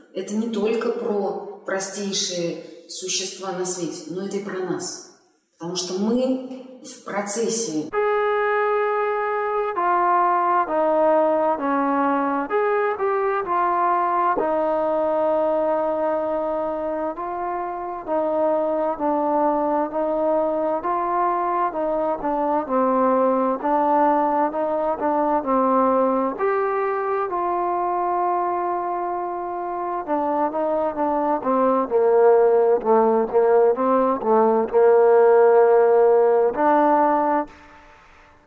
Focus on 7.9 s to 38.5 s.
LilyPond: \new Staff \with { instrumentName = "trombone" } { \time 4/4 \tempo 4 = 65 gis'2 f'4 dis'4 | cis'4 gis'8 g'8 f'4 dis'4~ | dis'2 f'4 dis'4 | d'4 dis'4 f'4 dis'8 d'8 |
c'4 d'4 dis'8 d'8 c'4 | g'4 f'2. | d'8 dis'8 d'8 c'8 ais4 a8 ais8 | c'8 a8 ais2 d'4 | }